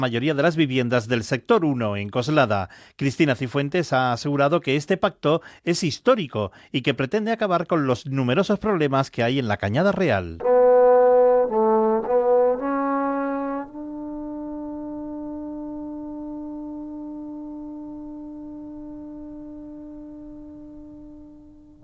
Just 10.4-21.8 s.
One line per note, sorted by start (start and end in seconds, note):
10.40 11.48 B3
11.48 12.03 A3
12.05 12.58 B3
12.58 13.67 C#4
13.67 21.84 D4